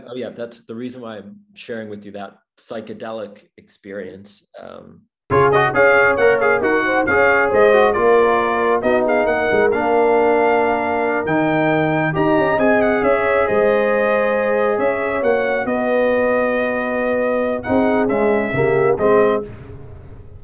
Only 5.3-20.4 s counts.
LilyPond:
<<
  \new Staff \with { instrumentName = "trumpet" } { \time 4/4 \tempo 4 = 136 cis''8 dis''8 f''4 fis''8 f''8 fis''4 | f''4 dis''4 d''2 | dis''8 f''8 fis''4 f''2~ | f''4. g''2 ais''8~ |
ais''8 gis''8 fis''8 e''4 dis''4.~ | dis''4. e''4 fis''4 dis''8~ | dis''1 | fis''4 e''2 dis''4 | }
  \new Staff \with { instrumentName = "horn" } { \time 4/4 gis'4 cis''2 ais'8 c''8 | cis''4 c''4 ais'2 | fis'8 gis'8 ais'2.~ | ais'2.~ ais'8 dis''8~ |
dis''4. cis''4 c''4.~ | c''4. cis''2 b'8~ | b'1 | gis'2 g'4 gis'4 | }
  \new Staff \with { instrumentName = "trombone" } { \time 4/4 f'8 fis'8 gis'4 ais'8 gis'8 fis'4 | gis'4. fis'8 f'2 | dis'2 d'2~ | d'4. dis'2 g'8~ |
g'8 gis'2.~ gis'8~ | gis'2~ gis'8 fis'4.~ | fis'1 | dis'4 gis4 ais4 c'4 | }
  \new Staff \with { instrumentName = "tuba" } { \time 4/4 cis4 cis'4 ais4 dis'4 | cis'4 gis4 ais2 | b4 ais8 gis8 ais2~ | ais4. dis2 dis'8 |
cis'8 c'4 cis'4 gis4.~ | gis4. cis'4 ais4 b8~ | b1 | c'4 cis'4 cis4 gis4 | }
>>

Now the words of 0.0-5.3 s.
oh yeah. That's the reason why i'm sharing with you that psychedelic experience. Um,